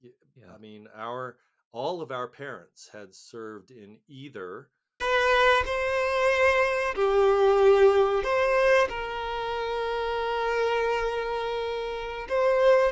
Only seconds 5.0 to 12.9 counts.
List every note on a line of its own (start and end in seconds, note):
5.00 5.63 B4
5.65 6.94 C5
6.95 8.23 G4
8.23 8.88 C5
8.89 12.27 A#4
12.28 12.91 C5